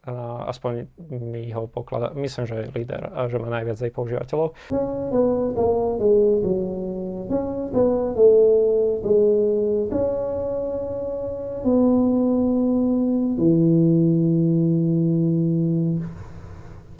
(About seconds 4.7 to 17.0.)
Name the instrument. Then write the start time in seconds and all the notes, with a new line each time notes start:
tuba
4.70 C#4
5.11 B3
5.56 A#3
5.99 G#3
6.43 F#3
7.29 C#4
7.73 B3
8.15 A3
9.03 G#3
9.91 C#4
11.64 B3
13.37 E3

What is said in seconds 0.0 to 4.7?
A aspoň mi ho pokladá, myslím, že je líder a že má najviac aj používateľov.